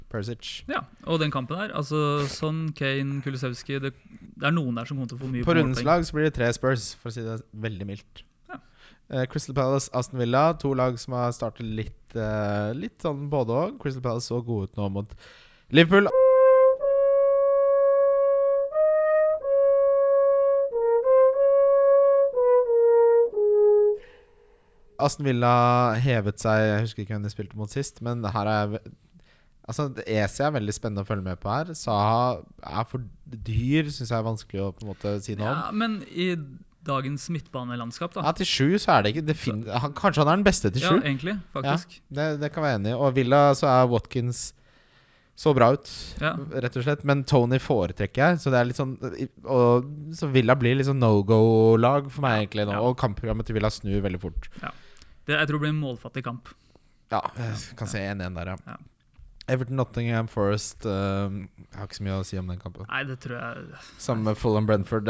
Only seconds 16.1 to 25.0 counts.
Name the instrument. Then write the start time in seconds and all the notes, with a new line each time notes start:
horn
16.10 C5
16.79 C#5
18.71 D#5
19.40 C#5
20.71 A#4
21.03 C5
21.33 C#5
22.33 B4
22.65 A#4
23.33 G#4